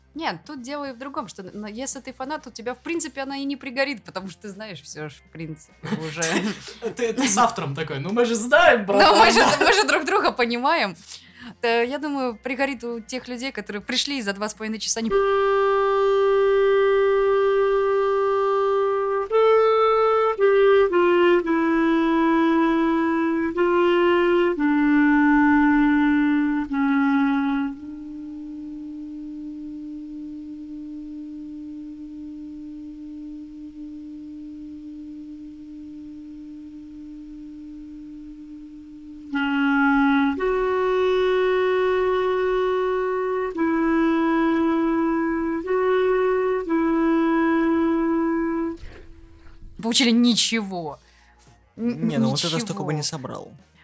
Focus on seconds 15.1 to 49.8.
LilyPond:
\new Staff \with { instrumentName = "clarinet" } { \time 4/4 \tempo 4 = 57 g'1 | a'4 g'8 f'8 e'2 | f'4 d'2 cis'4 | d'1~ |
d'1~ | d'2. cis'4 | fis'2. e'4~ | e'4 fis'4 e'2 | }